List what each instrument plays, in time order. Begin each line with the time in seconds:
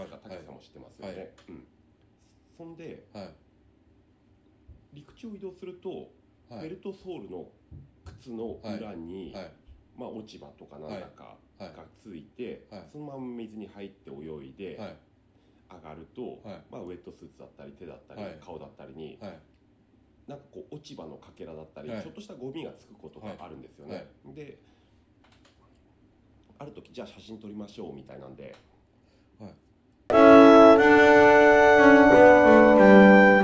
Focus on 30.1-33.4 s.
30.10 double bass C#4, horn E4 A4, clarinet E5
30.77 double bass D4, horn D4, clarinet F#5
31.77 double bass C#4
32.09 double bass B3, horn B4
32.45 double bass A3
32.77 double bass G3, clarinet G5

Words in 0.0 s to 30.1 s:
はい。高木さんも知ってますよね、はい。うん、そんではい。陸地を移動すると、はい。ベルトソールの靴の裏に、はい。まあ、落ち葉とかなんだかはい。がついて、はい。そのまま水に入って泳いではい。上がると、はい。まあ、ウェットスーツだったり手だったり、はい。顔だったりに、はい。なんかこう落ち葉のかけらだったり、はい。ちょっとしたゴミがつくことがあるんですよね、はい。である時じゃあ写真撮りましょうみたいなんではい。